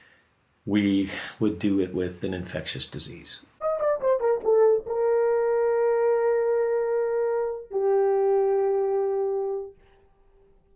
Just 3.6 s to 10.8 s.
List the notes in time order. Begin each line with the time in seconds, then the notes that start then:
3.60 D#5
3.79 D5
4.00 C5
4.20 A#4
4.43 A4
4.86 A#4
7.70 G4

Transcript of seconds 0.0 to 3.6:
we would do it with an infectious disease.